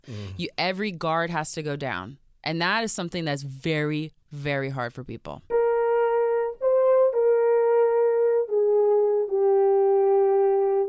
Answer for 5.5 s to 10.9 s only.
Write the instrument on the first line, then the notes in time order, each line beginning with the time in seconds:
horn
5.50 A#4
6.60 C5
7.13 A#4
8.48 G#4
9.28 G4